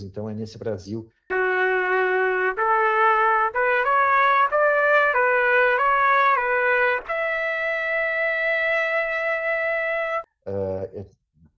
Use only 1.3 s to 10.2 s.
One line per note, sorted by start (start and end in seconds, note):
1.30 2.56 F#4
2.57 3.53 A4
3.53 3.84 B4
3.84 4.48 C#5
4.51 5.14 D5
5.14 5.77 B4
5.77 6.36 C#5
6.36 7.00 B4
7.08 10.24 E5